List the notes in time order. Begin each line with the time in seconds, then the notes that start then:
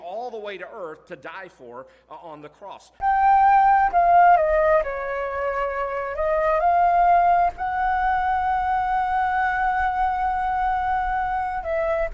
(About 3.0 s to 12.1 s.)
3.00 G5
3.92 F5
4.36 D#5
4.83 C#5
6.15 D#5
6.60 F5
7.57 F#5
11.63 E5